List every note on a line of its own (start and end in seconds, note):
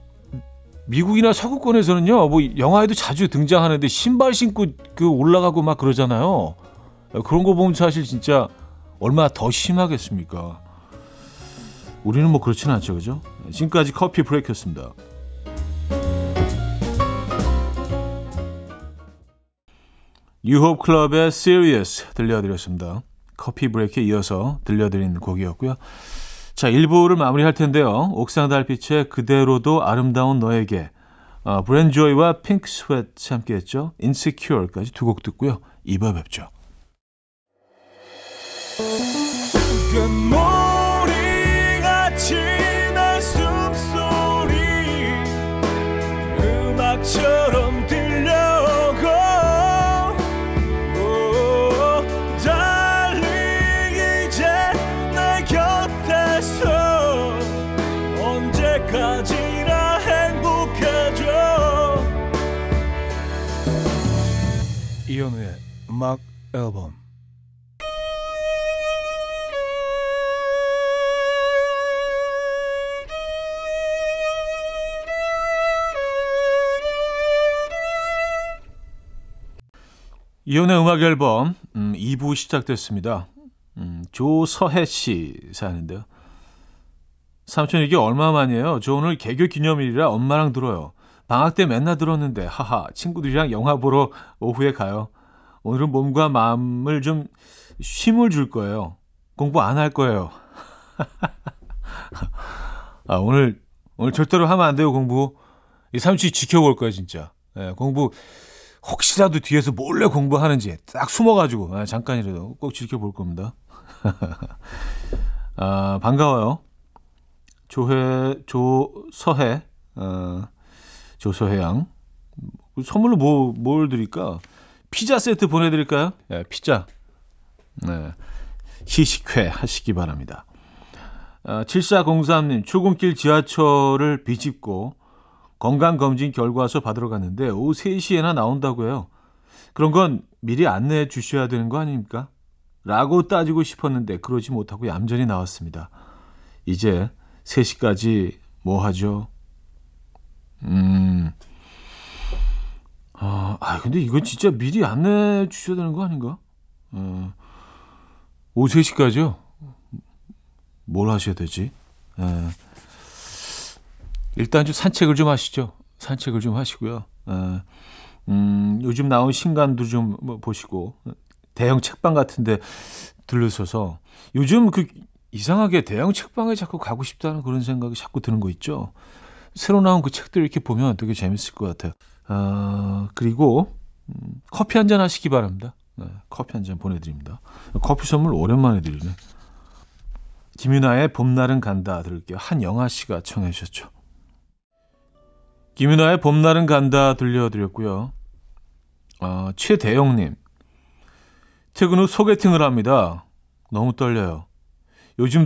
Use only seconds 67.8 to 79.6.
67.80 69.52 D#5
69.52 73.05 C#5
73.09 75.06 D#5
75.06 75.94 E5
75.94 76.81 C#5
76.81 77.69 D5
77.70 78.58 E5